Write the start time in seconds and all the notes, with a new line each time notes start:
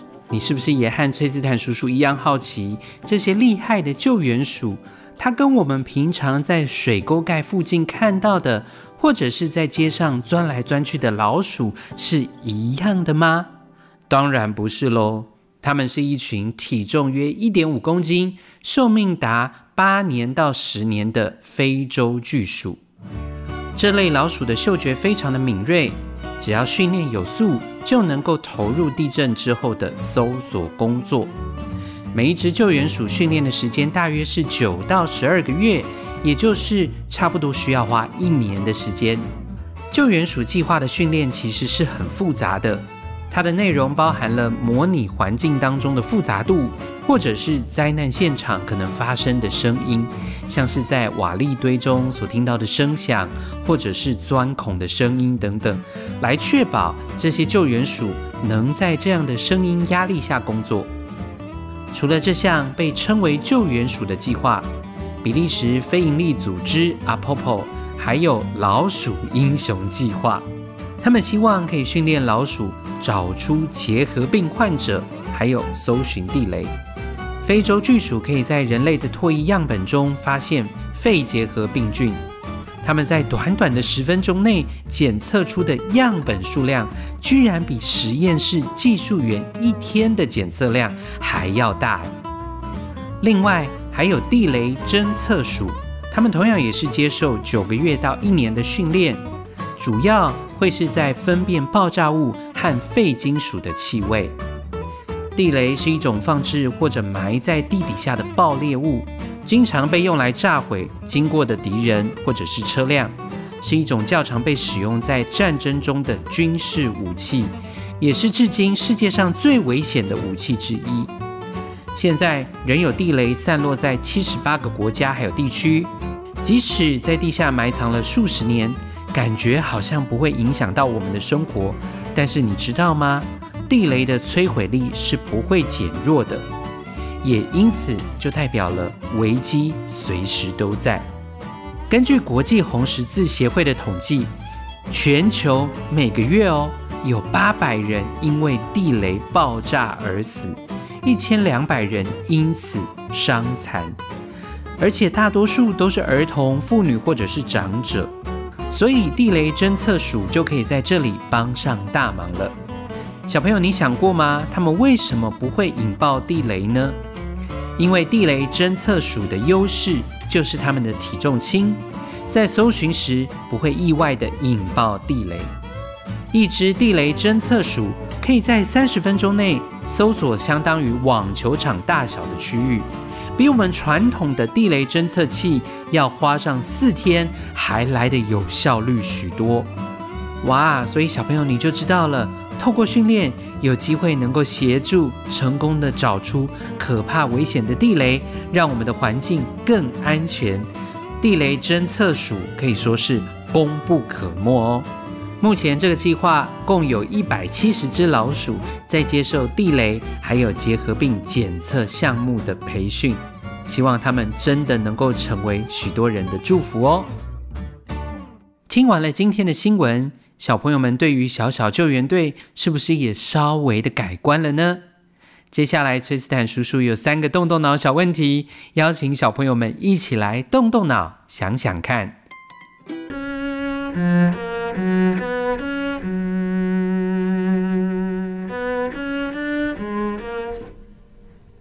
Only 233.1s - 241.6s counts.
233.10 C#4
233.94 F3
234.33 A#3
234.76 F#3
235.18 B3
235.59 C#4
236.02 F#3
238.48 B3
238.94 C#4
239.33 D4
239.78 G#3
240.19 A#3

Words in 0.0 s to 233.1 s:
你是不是也和崔斯坦叔叔一样好奇这些厉害的救援鼠？它跟我们平常在水沟盖附近看到的，或者是在街上钻来钻去的老鼠是一样的吗？当然不是喽，它们是一群体重约一点五公斤、寿命达八年到十年的非洲巨鼠。这类老鼠的嗅觉非常的敏锐，只要训练有素，就能够投入地震之后的搜索工作。每一只救援鼠训练的时间大约是九到十二个月，也就是差不多需要花一年的时间。救援鼠计划的训练其实是很复杂的，它的内容包含了模拟环境当中的复杂度，或者是灾难现场可能发生的声音，像是在瓦砾堆中所听到的声响，或者是钻孔的声音等等，来确保这些救援鼠能在这样的声音压力下工作。除了这项被称为救援鼠的计划，比利时非营利组织 APOPO 还有老鼠英雄计划。他们希望可以训练老鼠找出结核病患者，还有搜寻地雷。非洲巨鼠可以在人类的唾液样本中发现肺结核病菌，他们在短短的十分钟内检测出的样本数量，居然比实验室技术员一天的检测量还要大。另外，还有地雷侦测署，他们同样也是接受九个月到一年的训练，主要会是在分辨爆炸物和废金属的气味。地雷是一种放置或者埋在地底下的爆裂物，经常被用来炸毁经过的敌人或者是车辆，是一种较常被使用在战争中的军事武器，也是至今世界上最危险的武器之一。现在仍有地雷散落在七十八个国家还有地区，即使在地下埋藏了数十年，感觉好像不会影响到我们的生活，但是你知道吗？地雷的摧毁力是不会减弱的，也因此就代表了危机随时都在。根据国际红十字协会的统计，全球每个月哦有八百人因为地雷爆炸而死，一千两百人因此伤残，而且大多数都是儿童、妇女或者是长者，所以地雷侦测署就可以在这里帮上大忙了。小朋友，你想过吗？他们为什么不会引爆地雷呢？因为地雷侦测鼠的优势就是它们的体重轻，在搜寻时不会意外地引爆地雷。一只地雷侦测鼠可以在三十分钟内搜索相当于网球场大小的区域，比我们传统的地雷侦测器要花上四天还来得有效率许多。哇！所以小朋友你就知道了。透过训练，有机会能够协助成功的找出可怕危险的地雷，让我们的环境更安全。地雷侦测署可以说是功不可没哦。目前这个计划共有一百七十只老鼠在接受地雷还有结核病检测项目的培训，希望他们真的能够成为许多人的祝福哦。听完了今天的新闻。小朋友们对于小小救援队是不是也稍微的改观了呢？接下来，崔斯坦叔叔有三个动动脑小问题，邀请小朋友们一起来动动脑，想想看。